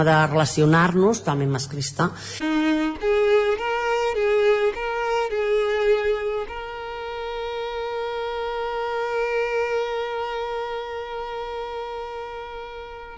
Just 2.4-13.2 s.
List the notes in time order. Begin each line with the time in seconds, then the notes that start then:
2.40 D#4
3.01 G#4
3.58 A#4
4.14 G#4
4.74 A#4
5.30 G#4
6.48 A#4